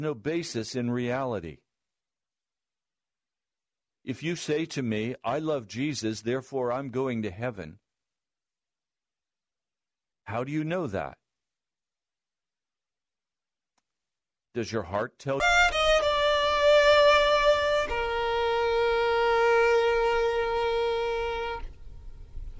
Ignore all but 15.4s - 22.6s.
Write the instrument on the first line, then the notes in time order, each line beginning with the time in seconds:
violin
15.40 F5
15.71 D#5
16.02 D5
17.89 A#4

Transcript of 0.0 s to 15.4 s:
no basis in reality. If you say to me, I love Jesus, therefore I'm going to heaven, how do you know that? Does your heart tell